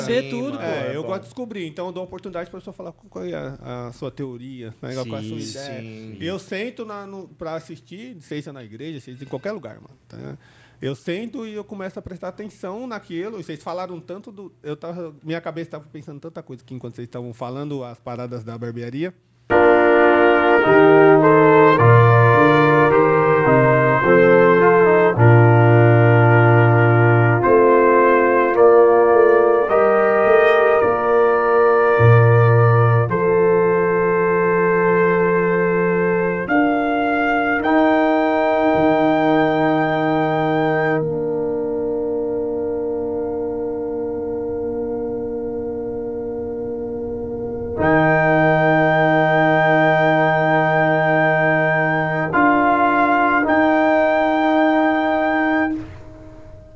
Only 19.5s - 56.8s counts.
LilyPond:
<<
  \new Staff \with { instrumentName = "trumpet" } { \time 4/4 \tempo 4 = 53 ais'4. c''8 d''4 c''4~ | c''4 ais'2 c''4 | d''4 dis''4 d''2 | c''2. f''4 |
g''2. f''4~ | f''1~ | f''4 g''2.~ | g''4 f''4 g''2 | }
  \new Staff \with { instrumentName = "horn" } { \time 4/4 f'4 g'8 a'8 ais'2 | a'4 f'2.~ | f'4 ais'2. | a'2. ais'4~ |
ais'1~ | ais'1~ | ais'1~ | ais'1 | }
  \new Staff \with { instrumentName = "trombone" } { \time 4/4 d'4 dis'4 f'4 g'8 dis'8 | c'8 f'16 dis'16 d'2 c'4 | ais4 g'4 f'2~ | f'1 |
dis'2. d'4~ | d'1~ | d'4 dis'2.~ | dis'4 f'4 dis'2 | }
  \new Staff \with { instrumentName = "tuba" } { \time 4/4 ais4 dis4 ais,8 d8 dis8 c8 | f4 ais,2 a4 | ais8 a8 g8 a8 ais4 ais,4 | f2. d'4 |
dis'4 dis2 ais4~ | ais1~ | ais4 dis2.~ | dis4 d'4 dis'2 | }
>>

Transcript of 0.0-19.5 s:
saber Sim, tudo, mano. pô. É, É eu bom. gosto de descobrir. Então eu dou oportunidade pra pessoa falar qual é a, a sua teoria, né? qual é a sua ideia. sim. E eu sento na, no, pra assistir, seja na igreja, seja em qualquer lugar, mano. tá? Eu sento e eu começo a prestar atenção naquilo. E vocês falaram tanto do. Eu tava, minha cabeça estava pensando tanta coisa aqui enquanto vocês estavam falando as paradas da barbearia.